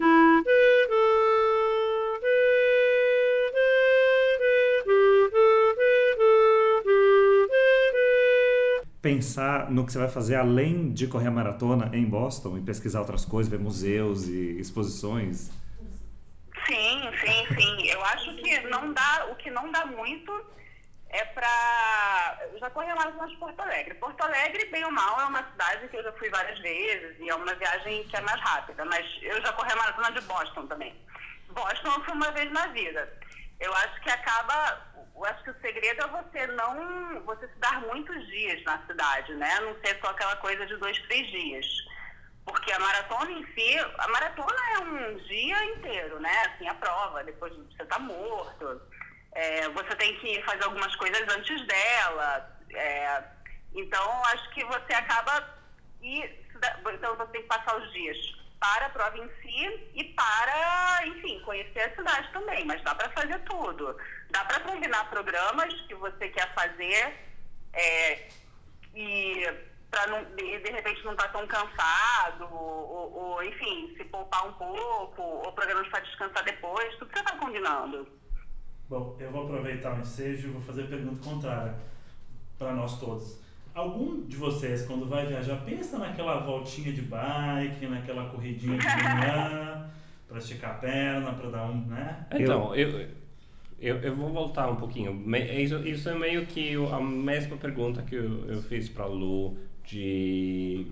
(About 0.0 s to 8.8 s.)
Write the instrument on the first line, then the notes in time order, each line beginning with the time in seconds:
clarinet
0.00 E4
0.45 B4
0.88 A4
2.22 B4
3.53 C5
4.39 B4
4.85 G4
5.31 A4
5.76 B4
6.16 A4
6.84 G4
7.48 C5
7.92 B4